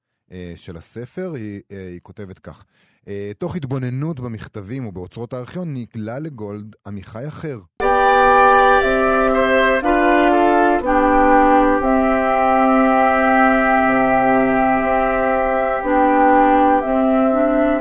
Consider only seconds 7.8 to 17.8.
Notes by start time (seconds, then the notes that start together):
7.80 B3 G4 D5 G5
8.81 C4 E5
9.33 C5
9.81 D4 F4 B4 F5
10.31 A4
10.80 B3 D4 G5
10.86 G4
11.79 C4 E5
13.85 C3
14.82 C4
15.82 B3 D4 G5
16.81 C4 E5
17.32 D4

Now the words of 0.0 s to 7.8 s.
אה, של הספר. היא, אה, היא כותבת כך: אה, תוך התבוננות במכתבים ובאוצרות הארכיון נגלה לגולד עמיחי אחר.